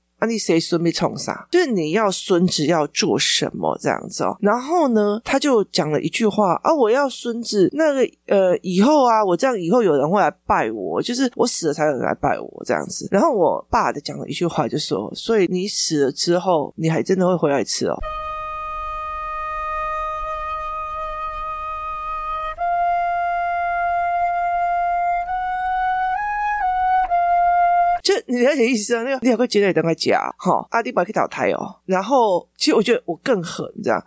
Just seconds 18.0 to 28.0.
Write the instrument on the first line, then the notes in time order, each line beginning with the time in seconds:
flute
18.01 D#5
22.57 F5
25.26 F#5
26.15 G#5
26.60 F#5
27.07 F5